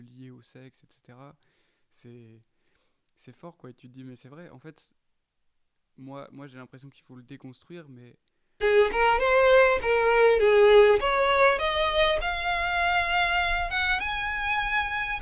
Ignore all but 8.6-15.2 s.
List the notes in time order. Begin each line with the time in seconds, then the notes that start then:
8.60 G#4
8.92 A#4
9.19 C5
9.82 A#4
10.39 G#4
11.00 C#5
11.58 D#5
12.21 F5
13.70 F#5
14.00 G#5